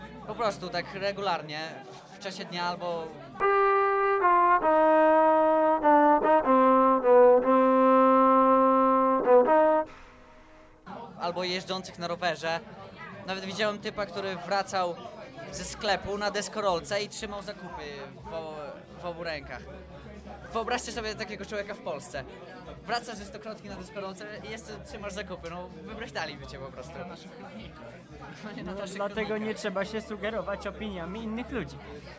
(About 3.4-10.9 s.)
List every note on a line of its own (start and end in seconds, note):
3.40 4.21 G4
4.21 4.61 F4
4.62 5.81 D#4
5.81 6.21 D4
6.23 6.43 D#4
6.44 7.02 C4
7.02 7.42 B3
7.42 9.23 C4
9.25 9.45 B3
9.45 9.85 D#4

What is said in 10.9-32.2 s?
albo jeżdżących na rowerze. Nawet widziałem typa, który wracał ze sklepu na deskorolce i trzymał zakupy w, w obu rękach. Wyobraźcie sobie takiego człowieka w Polsce. Wracasz ze stokrotki na deskorolce i jeszcze trzymasz zakupy. No wybrechtaliby cię po prostu. No nie na No, naszych dlatego nie trzeba się sugerować opiniami innych ludzi.